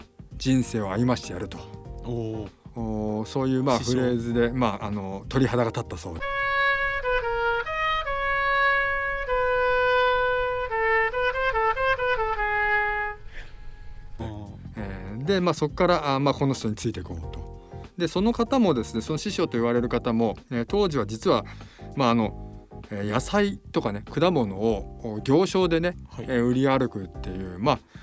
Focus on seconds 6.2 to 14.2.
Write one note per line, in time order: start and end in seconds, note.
6.20 7.02 C#5
7.03 7.21 B4
7.21 7.63 A#4
7.65 8.05 D#5
8.05 9.27 C#5
9.27 10.69 B4
10.69 11.11 A4
11.12 11.33 B4
11.33 11.53 C5
11.53 11.73 A4
11.75 11.96 C5
11.97 12.17 B4
12.17 12.36 A4
12.36 13.18 G#4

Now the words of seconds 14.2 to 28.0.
ーえーで、まあ、そこからあ、まあ、この人についていこうと。でその方もですねその師匠と言われる方も、えー当時は実は、まああのえー野菜とかね果物をお行商でね、はいえー売り歩くっていうまあ